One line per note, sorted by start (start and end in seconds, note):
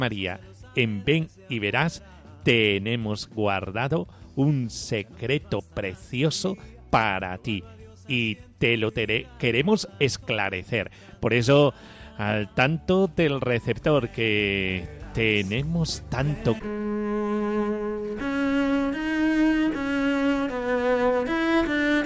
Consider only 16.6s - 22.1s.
16.62 18.18 G#3
18.20 18.93 C#4
18.93 19.71 D#4
19.74 20.49 C#4
20.49 21.26 B3
21.26 21.65 E4
21.66 22.05 D4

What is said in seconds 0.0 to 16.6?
María, en Ven y Verás, tenemos guardado un secreto precioso para ti y te lo queremos esclarecer. Por eso, al tanto del receptor que tenemos tanto